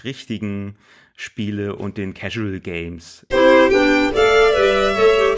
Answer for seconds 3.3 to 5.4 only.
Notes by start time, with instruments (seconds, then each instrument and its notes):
3.30 tuba C4, clarinet E4, violin G4 C5
3.70 tuba B3, clarinet D4, violin G5
4.13 tuba A3, clarinet A4, violin D5 F5
4.52 tuba G3, clarinet B4, violin E5
4.94 tuba A3, clarinet A4, violin C#5
5.16 clarinet G4